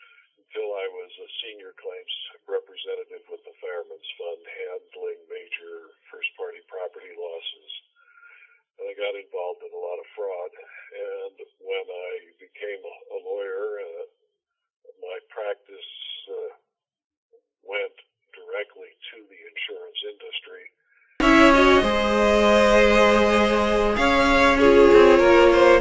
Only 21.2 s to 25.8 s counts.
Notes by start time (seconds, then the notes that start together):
21.20 C#4 E4 C#5 E5
21.53 F#4 D#5
21.82 G#3 G#4 C5
23.95 C#4 C#5 F5
24.59 F4 G#4 C#5
24.93 C4
25.19 A#3 A#4
25.53 C5